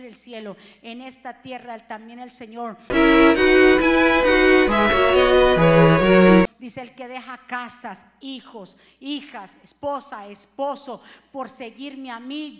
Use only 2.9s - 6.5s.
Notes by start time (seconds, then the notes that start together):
2.90 C#4 E4 A#4 E5
3.34 D#4 F#4 B4 F#5
3.78 E4 G#5
4.24 D#4 F#4 F#5
4.67 G#3 G#4 E5
4.90 A#3 F#4 C#5
5.13 B3 D#5
5.37 B4
5.56 E3 G#4 C#5
6.00 F#3 F#4 A#4
6.27 E4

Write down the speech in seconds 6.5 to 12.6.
dice el que deja casas, hijos, hijas, esposa, esposo, por seguirme a mí,